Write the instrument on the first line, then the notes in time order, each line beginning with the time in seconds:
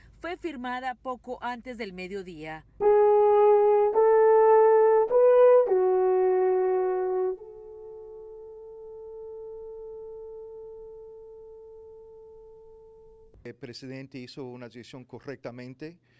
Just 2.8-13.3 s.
horn
2.80 G#4
3.94 A4
5.10 B4
5.67 F#4
7.37 A4